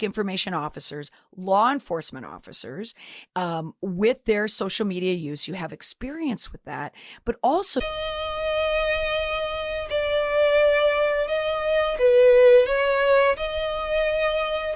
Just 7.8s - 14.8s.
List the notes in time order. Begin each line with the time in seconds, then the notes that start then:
7.80 D#5
9.90 D5
11.27 D#5
11.99 B4
12.66 C#5
13.37 D#5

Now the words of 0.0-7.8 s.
information officers, law enforcement officers, um, with their social media use. You have experience with that, but also